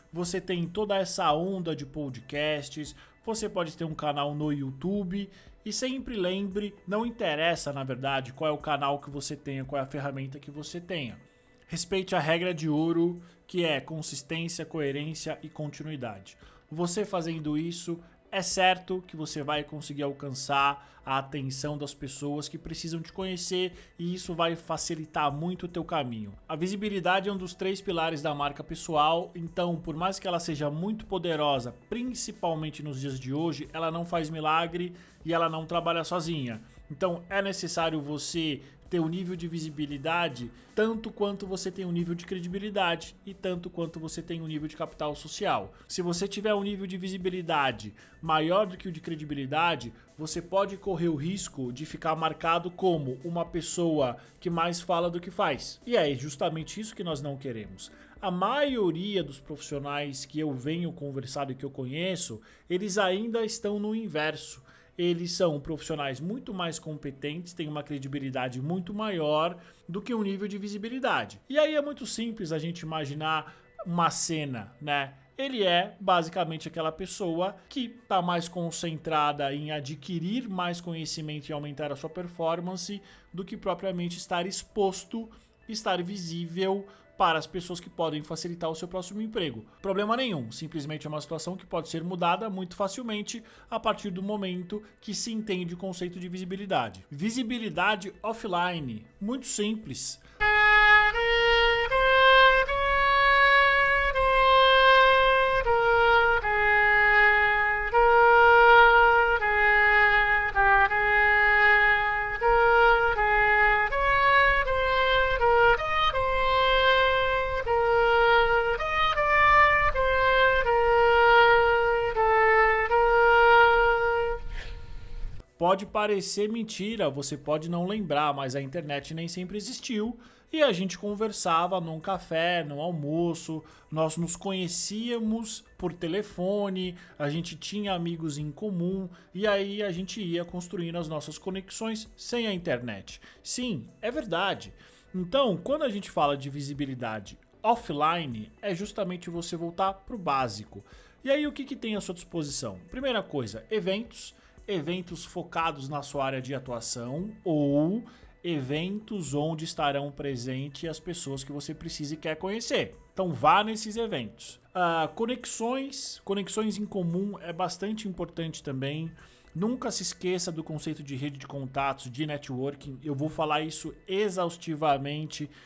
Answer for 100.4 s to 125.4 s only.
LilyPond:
\new Staff \with { instrumentName = "oboe" } { \time 4/4 \tempo 4 = 80 gis'4 ais'4 c''4 cis''4~ | cis''4 c''2 ais'4 | gis'2 ais'2 | gis'4. g'8 gis'2 |
ais'4 gis'4 cis''4 c''4 | ais'8 dis''8 c''2 ais'4~ | ais'8 dis''8 d''4 c''4 ais'4~ | ais'4 a'4 ais'2 | }